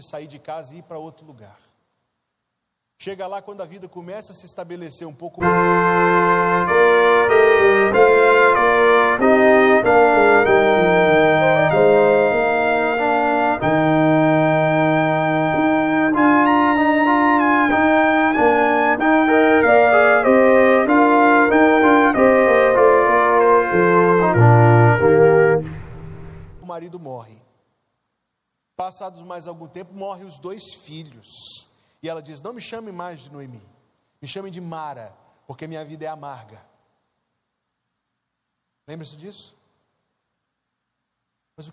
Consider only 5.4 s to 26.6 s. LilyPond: <<
  \new Staff \with { instrumentName = "trumpet" } { \time 4/4 \tempo 4 = 95 c''2 d''4 dis''4 | f''4 d''4 dis''4 f''4 | g''2 f''2~ | f''4 g''2.~ |
g''4 gis''8 ais''4. gis''8 g''8~ | g''8 gis''4 g''4 f''4 dis''8~ | dis''8 f''4 g''4 dis''4 d''8~ | d''8 c''4. ais'2 | }
  \new Staff \with { instrumentName = "horn" } { \time 4/4 a'2 ais'2 | c''4 ais'4 g'4 ais'4~ | ais'4. c''16 d''16 c''4 ais'4~ | ais'1~ |
ais'1~ | ais'2 dis''8 d''4 c''8~ | c''8 ais'2 c''4. | ais'4 a'4 f'4 g'4 | }
  \new Staff \with { instrumentName = "trombone" } { \time 4/4 f'2. g'4 | f'2 dis'4 d'4 | dis'1 | d'4 dis'2.~ |
dis'4 f'4 dis'8 f'4 dis'8~ | dis'8 d'4 dis'8 ais'4 gis'8 g'8~ | g'8 f'4 dis'8 f'8 g'4 f'8~ | f'4.~ f'16 dis'16 d'4 ais4 | }
  \new Staff \with { instrumentName = "tuba" } { \time 4/4 f2 ais4 a8 g8 | a4 ais4 c'4 ais8 gis8 | g8 f8 dis4 gis4 ais4~ | ais4 dis2. |
dis'4 d'2~ d'8 dis'8~ | dis'8 ais4 dis'4 ais4 c'8~ | c'8 d'4 dis'8 d'8 c'8 ais8 a8 | ais4 f4 ais,4 dis4 | }
>>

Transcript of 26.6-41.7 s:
o marido morre. Passados mais algum tempo, morrem os dois filhos. E ela diz: Não me chame mais de Noemi, me chame de Mara, porque minha vida é amarga. Lembra-se disso? Mas o